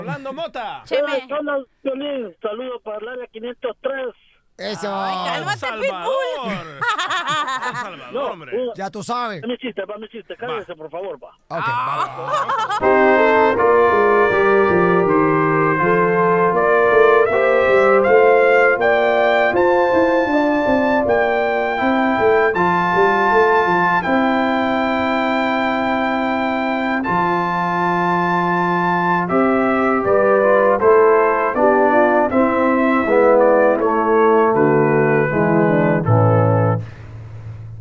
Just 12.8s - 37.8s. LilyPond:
<<
  \new Staff \with { instrumentName = "trumpet" } { \time 4/4 \tempo 4 = 80 c''4 d''2 c''4~ | c''4 d''4 e''4 f''4 | g''4 a''2 g''4~ | g''4 a''2 g''4~ |
g''2. a''4~ | a''2 e''4 d''4 | c''4 d''4 e''4. d''8 | cis''4 b'2 a'4 | }
  \new Staff \with { instrumentName = "horn" } { \time 4/4 g'8 a'8 ais'2. | a'4 ais'4 c''2 | d''4 c''4 d''2 | c''1~ |
c''1~ | c''2. b'4 | a'4 g'8 f'8 e'2~ | e'4 fis'4 e'8 d'8 cis'4 | }
  \new Staff \with { instrumentName = "trombone" } { \time 4/4 dis'4 f'4 g'2 | f'2 g'4 f'4~ | f'1 | e'4 f'2 e'4~ |
e'2. f'4~ | f'2 g'4. f'8 | e'4 d'4 c'4 b4 | a2 gis4 e4 | }
  \new Staff \with { instrumentName = "tuba" } { \time 4/4 c'4 ais8 gis8 g8 f8 dis4 | f4 ais8 a8 ais8 g8 a4 | ais4 f'8 e'8 d'8 c'8 ais4 | c'8 a8 f8 g8 a8 f8 c'4~ |
c'2. f4~ | f2 c'4 g4 | a4 b4 c'4 gis4 | a4 d4 e4 a,4 | }
>>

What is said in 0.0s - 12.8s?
Rolando Mota. Cheme. Saludos para el área 503. Eso. cálmate, Salvador. Salvador, hombre. Ya tú sabes. Va mi chiste, va mi chiste. Cállese, por favor, va. Ok,